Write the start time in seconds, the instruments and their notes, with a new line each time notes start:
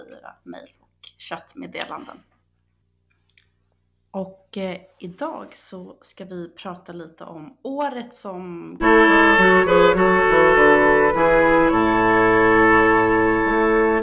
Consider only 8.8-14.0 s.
8.80 bassoon A3, clarinet E4, oboe A4, flute C#5
9.08 bassoon G#3
9.37 bassoon F#3, clarinet F#4
9.65 bassoon F3, clarinet G#4, oboe B4
9.94 bassoon F#3, clarinet F#4, oboe A4
10.29 bassoon E3
10.55 bassoon D3, flute B4
11.13 bassoon E3, clarinet E4, oboe G#4
11.68 bassoon A2, oboe A4, flute C#5
13.45 bassoon A3